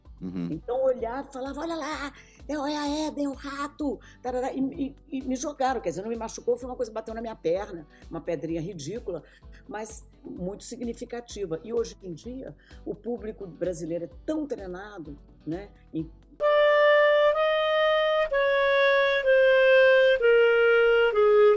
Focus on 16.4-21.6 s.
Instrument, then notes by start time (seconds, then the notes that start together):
clarinet
16.40 D5
17.33 D#5
18.30 C#5
19.24 C5
20.19 A#4
21.13 G#4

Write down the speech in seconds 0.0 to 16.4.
Uhum. Então olhava e falava: olha lá, é a Eden, o rato. Tarará, e, e, e, me jogaram, quer dizer, não me machucou, foi uma coisa que bateu na minha perna, uma pedrinha ridícula, mas muito significativa. E hoje em dia, o público brasileiro é tão treinado né, em,